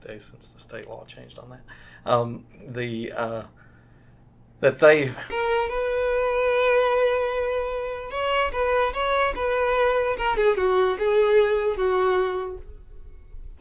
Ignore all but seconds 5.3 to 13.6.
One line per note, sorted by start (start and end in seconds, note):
5.30 5.69 A#4
5.69 8.10 B4
8.10 8.51 C#5
8.52 8.93 B4
8.93 9.33 C#5
9.35 10.16 B4
10.16 10.36 A#4
10.36 10.56 G#4
10.57 10.97 F#4
10.98 11.76 G#4
11.76 12.57 F#4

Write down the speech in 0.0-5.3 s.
days since the state law changed on that, um, the uh, that they